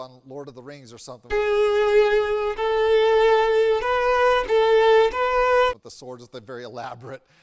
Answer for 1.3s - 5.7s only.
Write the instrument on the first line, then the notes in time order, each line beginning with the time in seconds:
violin
1.30 G#4
2.56 A4
3.81 B4
4.48 A4
5.12 B4